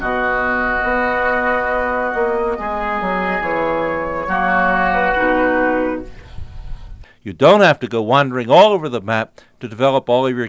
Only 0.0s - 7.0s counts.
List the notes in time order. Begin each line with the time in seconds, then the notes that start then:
0.00 B2 B3 F#4 D#5
0.83 B3
2.14 A#3
2.57 G#3 G#4
3.01 F#3
3.41 E3 C#5
4.27 F#3 A#3 F#4
4.93 B4
5.16 B2 D#4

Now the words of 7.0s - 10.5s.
You don't have to go wandering all over the map to develop all of your